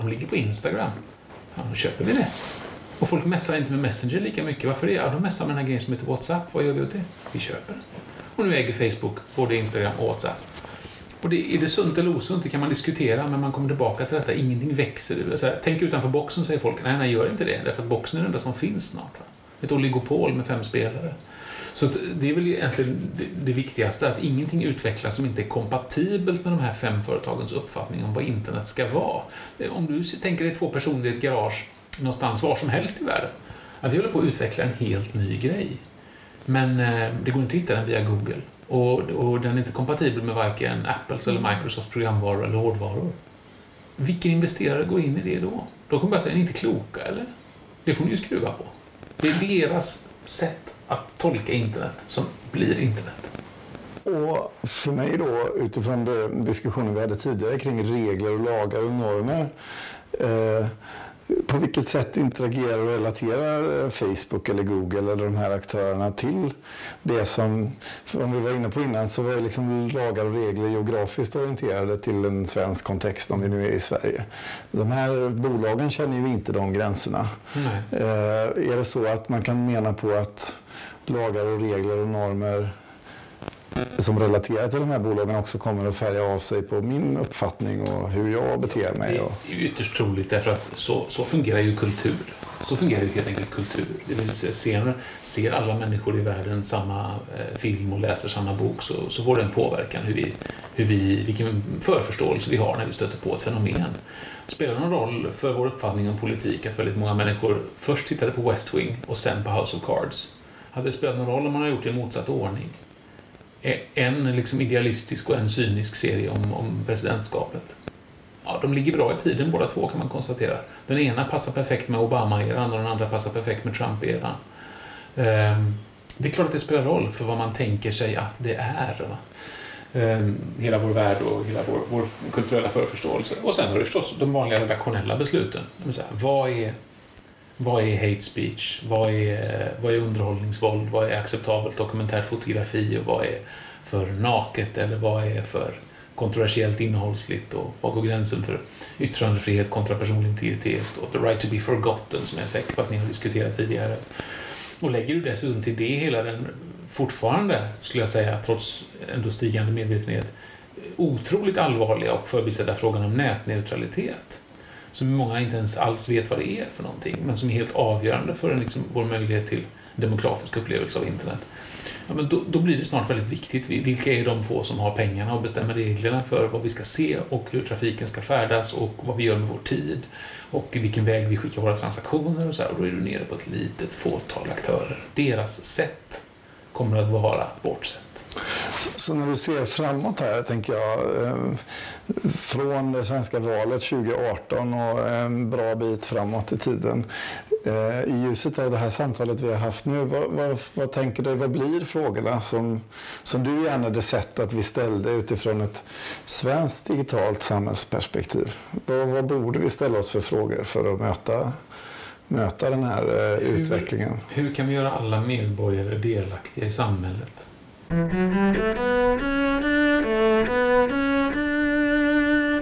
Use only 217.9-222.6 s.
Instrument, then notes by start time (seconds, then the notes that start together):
cello
217.90 E3
218.11 F#3
218.32 G3
218.57 A3
218.76 B3
219.19 C#4
219.61 D4
220.03 A3
220.47 B3
220.89 C#4
221.33 D4